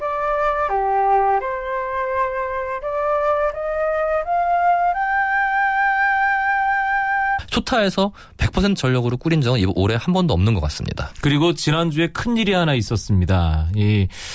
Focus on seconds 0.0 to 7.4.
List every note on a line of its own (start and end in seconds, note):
0.00 0.69 D5
0.69 1.39 G4
1.40 2.81 C5
2.81 3.52 D5
3.53 4.23 D#5
4.24 4.93 F5
4.93 7.39 G5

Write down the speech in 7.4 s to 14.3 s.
초타에서 100% 전력으로 꾸린 적은 이- 올해 한 번도 없는 것 같습니다. 그리고 지난주에 큰 일이 하나 있었습니다. 이